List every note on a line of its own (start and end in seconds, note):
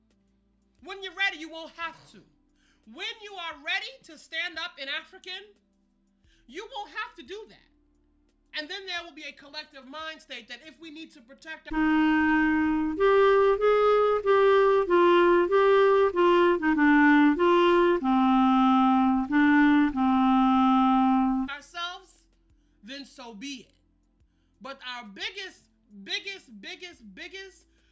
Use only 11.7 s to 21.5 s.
11.71 12.97 D#4
12.97 13.58 G4
13.58 14.21 G#4
14.23 14.86 G4
14.86 15.48 F4
15.48 16.11 G4
16.13 16.59 F4
16.59 16.74 D#4
16.75 17.36 D4
17.36 17.99 F4
18.00 19.27 C4
19.28 19.91 D4
19.92 21.48 C4